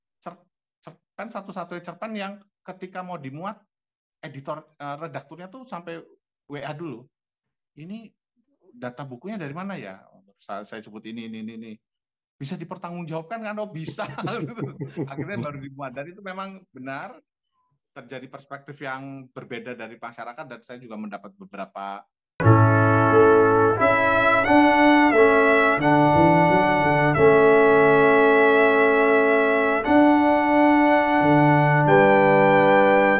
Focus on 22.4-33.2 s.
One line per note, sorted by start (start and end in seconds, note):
22.40 23.09 A2
22.40 23.75 C#4
22.40 23.78 E4
22.40 23.79 A4
23.09 23.77 A3
23.76 24.46 C#4
23.76 24.43 E4
23.76 31.87 A4
23.76 24.44 E5
24.44 25.13 D4
24.44 25.11 D4
24.44 25.11 F#5
25.11 25.77 A3
25.11 25.81 C#4
25.11 25.78 E5
25.77 26.11 D3
25.77 27.15 D4
25.77 27.14 F#5
26.15 26.48 E3
26.50 26.82 F#3
26.82 27.16 D3
27.14 29.86 A3
27.14 29.83 C#4
27.14 29.84 E5
29.83 33.20 D4
29.83 31.20 D4
29.83 31.86 F#5
31.20 31.86 D3
31.86 33.20 G3
31.86 33.20 B4
31.86 33.20 G5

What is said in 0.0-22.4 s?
cerpen satu-satunya cerpen yang ketika mau dimuat editor eh, redakturnya tuh sampai WA dulu. Ini data bukunya dari mana ya? Saya, saya sebut ini ini ini bisa dipertanggungjawabkan kan oh bisa. Akhirnya baru dimuat dan itu memang benar. Terjadi perspektif yang berbeda dari masyarakat dan saya juga mendapat beberapa